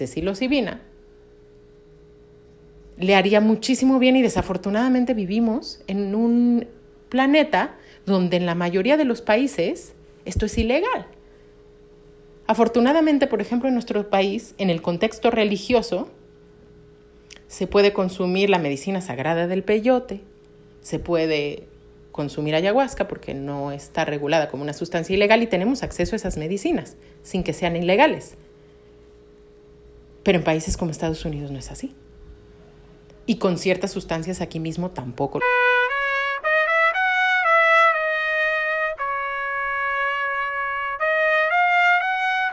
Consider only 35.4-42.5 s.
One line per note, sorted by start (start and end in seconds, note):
35.40 35.88 B4
35.88 36.39 C#5
36.43 36.66 D#5
36.66 36.92 E5
36.94 37.44 F#5
37.44 37.93 E5
37.93 38.95 D#5
38.98 40.99 C#5
40.99 41.50 D#5
41.50 42.00 F5
42.00 42.51 F#5